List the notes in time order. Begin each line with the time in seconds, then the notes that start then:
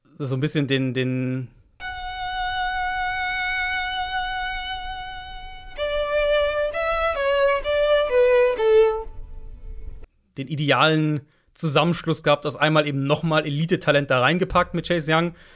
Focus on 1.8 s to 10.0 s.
1.80 F#5
5.77 D5
6.73 E5
7.15 C#5
7.64 D5
8.09 B4
8.57 A4